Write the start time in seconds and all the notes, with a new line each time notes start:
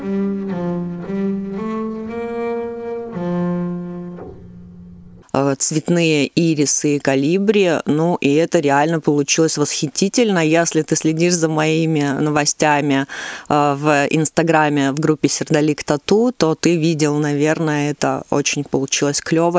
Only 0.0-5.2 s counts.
0.00 G3
0.50 F3
1.05 G3
1.57 A3
2.09 A#3
3.13 F3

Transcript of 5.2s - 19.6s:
цветные ирисы и калибри. Ну, и это реально получилось восхитительно. Если ты следишь за моими новостями э, в Инстаграме в группе Сердолик Тату, то ты видел, наверное, это очень получилось клево.